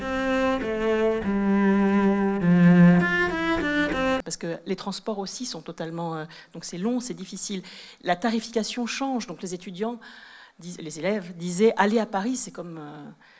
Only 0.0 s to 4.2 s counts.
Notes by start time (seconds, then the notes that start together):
0.00 C4
0.61 A3
1.24 G3
2.40 F3
3.00 F4
3.30 E4
3.61 D4
3.92 C4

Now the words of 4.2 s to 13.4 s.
Parce que les transports aussi sont totalement... Euh, donc c'est long, c'est difficile. La tarification change, donc les étudiants, les élèves disaient, aller à Paris, c'est comme... Euh,